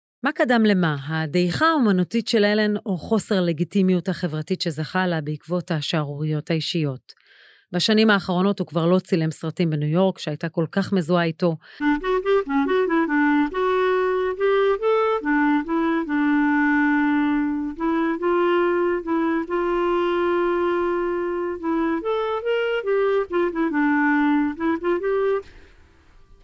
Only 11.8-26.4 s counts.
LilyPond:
\new Staff \with { instrumentName = "clarinet" } { \time 4/4 \tempo 4 = 141 d'8 fis'8 g'8 cis'8 fis'8 e'8 d'4 | fis'2 g'4 a'4 | d'4 e'4 d'2~ | d'2 e'4 f'4~ |
f'4 e'4 f'2~ | f'2. e'4 | a'4 ais'4 g'4 f'8 e'8 | d'2 e'8 f'8 g'4 | }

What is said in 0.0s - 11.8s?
מה קדם למה, הדעיכה האומנותית של אלן או חוסר הלגיטימיות החברתית שזכה לה בעקבות השערוריות האישיות? בשנים האחרונות הוא כבר לא צילם סרטים בניו יורק, שהייתה כל כך מזוהה איתו,